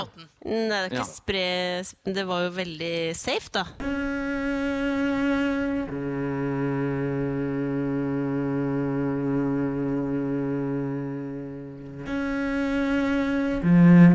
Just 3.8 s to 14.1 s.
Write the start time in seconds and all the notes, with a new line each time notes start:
3.80 C#4
5.89 C#3
12.06 C#4
13.62 F3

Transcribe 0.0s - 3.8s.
måten. Nei, det er ikke Ja. spre Det var jo veldig safe, da.